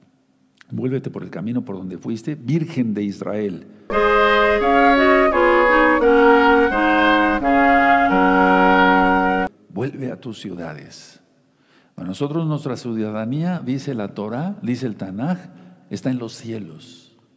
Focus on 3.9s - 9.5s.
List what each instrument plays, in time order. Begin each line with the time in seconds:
3.90 bassoon G#3, clarinet G#4, oboe C5, flute D#5
4.60 bassoon C#4, oboe C#5, flute F5
4.95 clarinet F#4, flute D#5
5.31 bassoon B3, clarinet F4, oboe G#4, flute C#5
5.67 clarinet D#4
5.99 bassoon A#3, clarinet C#4, oboe A#4, flute F#5
6.70 bassoon G#3, clarinet D#4, oboe C5
7.39 bassoon C#3, clarinet C#4, oboe G#4, flute F5
8.08 bassoon F#3, oboe A#4, flute F#5